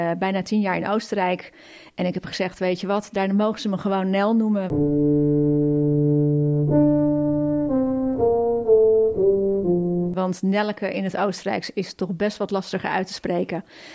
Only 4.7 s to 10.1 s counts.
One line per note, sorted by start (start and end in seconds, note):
4.70 6.67 D3
6.69 7.68 D4
7.68 8.17 C4
8.18 8.64 A#3
8.64 9.13 A3
9.16 9.63 G3
9.63 10.12 F3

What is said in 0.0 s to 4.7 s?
bijna tien jaar in Oostenrijk. En ik heb gezegd, weet je wat, daar mogen ze me gewoon Nel noemen.